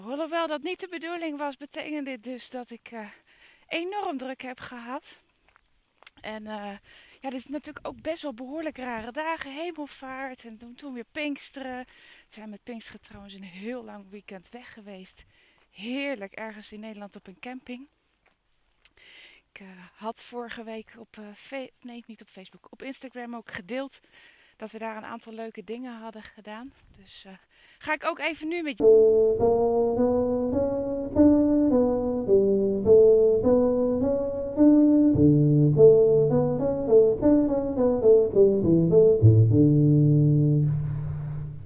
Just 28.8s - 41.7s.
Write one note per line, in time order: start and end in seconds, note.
28.80 29.38 A3
29.39 29.96 A#3
29.96 30.52 B3
30.52 31.09 C#4
31.15 31.70 D4
31.70 32.27 B3
32.27 32.84 G3
32.85 33.42 A3
33.43 34.01 B3
34.01 34.56 C#4
34.56 35.14 D4
35.14 35.72 D3
35.76 36.30 A3
36.30 36.59 B3
36.59 36.87 C#4
36.87 37.16 A3
37.22 37.47 D4
37.47 37.76 C#4
37.76 38.02 B3
38.02 38.30 A3
38.34 38.63 G3
38.63 38.90 E3
38.90 39.19 A3
39.21 39.50 A2
39.50 40.65 D3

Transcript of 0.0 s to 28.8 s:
hoewel dat niet de bedoeling was, betekent dit dus dat ik uh, enorm druk heb gehad. En uh, ja, dit is natuurlijk ook best wel behoorlijk rare dagen. Hemelvaart en toen, toen weer Pinksteren. We zijn met Pinksteren trouwens een heel lang weekend weg geweest. Heerlijk, ergens in Nederland op een camping. Ik uh, had vorige week op, nee niet op Facebook, op Instagram ook gedeeld dat we daar een aantal leuke dingen hadden gedaan. Dus uh, ga ik ook even nu met